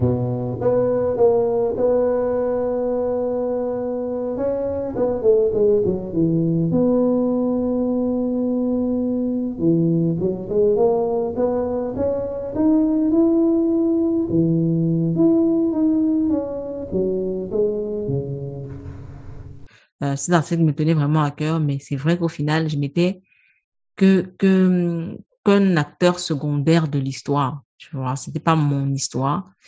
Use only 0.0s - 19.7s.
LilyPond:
\new Staff \with { instrumentName = "tuba" } { \time 4/4 \tempo 4 = 103 b,4 b4 ais4 b4~ | b2.~ b8 cis'8~ | cis'8 b8 a8 gis8 fis8 e4 b8~ | b1~ |
b8 e4 fis8 gis8 ais4 b8~ | b8 cis'4 dis'4 e'4.~ | e'8 e4. e'4 dis'4 | cis'4 fis4 gis4 cis4 | }